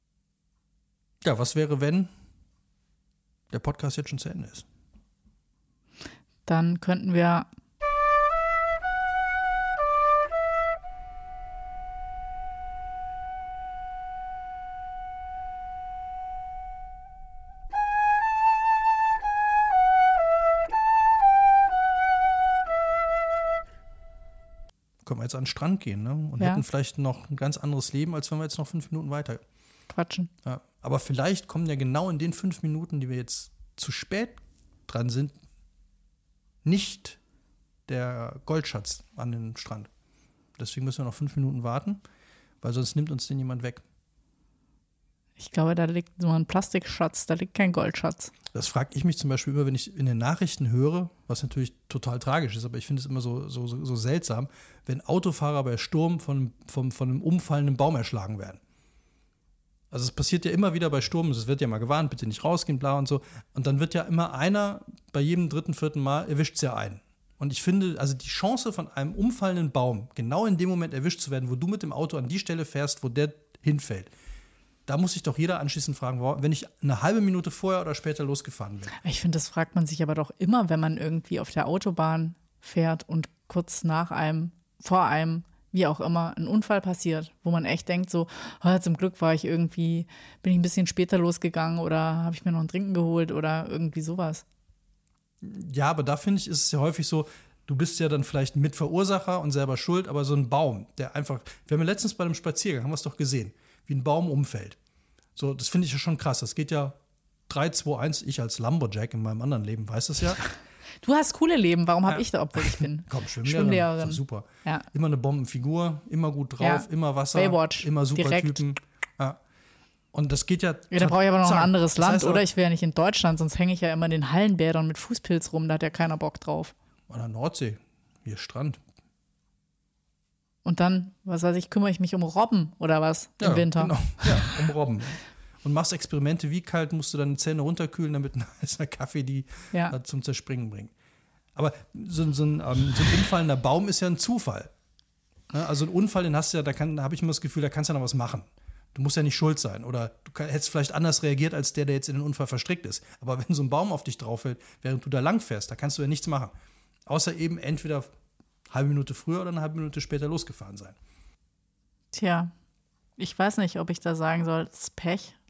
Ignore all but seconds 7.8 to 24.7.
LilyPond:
\new Staff \with { instrumentName = "flute" } { \time 4/4 \tempo 4 = 121 d''4 e''4 fis''2 | d''4 e''4 fis''2~ | fis''1~ | fis''1~ |
fis''1 | gis''4 a''2 gis''4 | fis''4 e''4 a''4 g''4 | fis''2 e''2 | }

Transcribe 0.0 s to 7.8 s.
Ja, was wäre, wenn der Podcast jetzt schon zu Ende ist? Dann könnten wir.